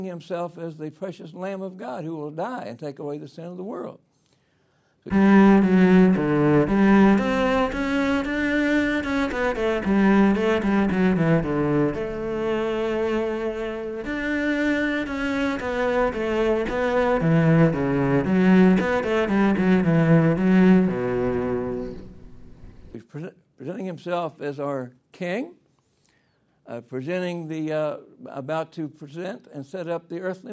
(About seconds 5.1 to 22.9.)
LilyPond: \new Staff \with { instrumentName = "cello" } { \time 4/4 \tempo 4 = 114 g4 fis4 d4 g4 | c'4 cis'4 d'4. cis'8 | b8 a8 g4 a8 g8 fis8 e8 | d4 a2.~ |
a4 d'2 cis'4 | b4 a4 b4 e4 | cis4 fis4 b8 a8 g8 fis8 | e4 fis4 b,2 | }